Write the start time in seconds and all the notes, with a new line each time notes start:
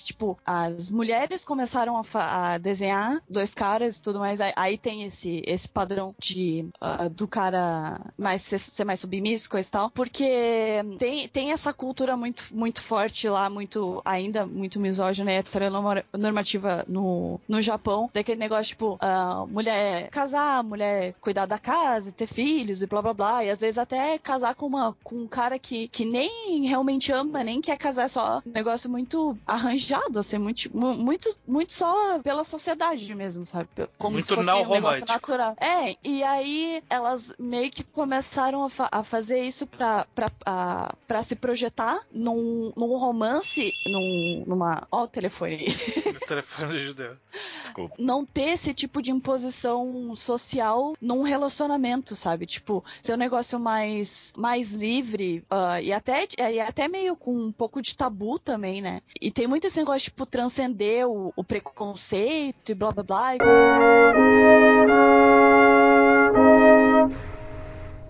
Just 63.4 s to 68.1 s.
63.40 A#3 C#4 A#4 F#5
63.79 F5
64.12 C4 D#4 G#4 D#5
64.87 C#4 F5
66.34 C4 D#4 D#5